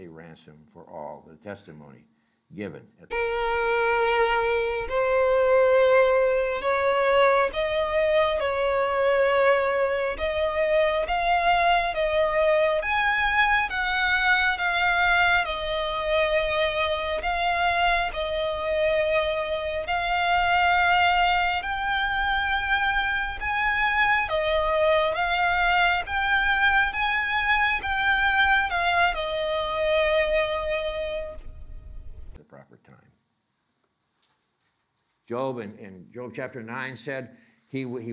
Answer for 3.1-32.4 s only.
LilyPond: \new Staff \with { instrumentName = "violin" } { \time 4/4 \tempo 4 = 68 ais'2 c''2 | cis''4 dis''4 cis''2 | dis''4 f''4 dis''4 gis''4 | fis''4 f''4 dis''2 |
f''4 dis''2 f''4~ | f''4 g''2 gis''4 | dis''4 f''4 g''4 gis''4 | g''4 f''8 dis''2~ dis''8 | }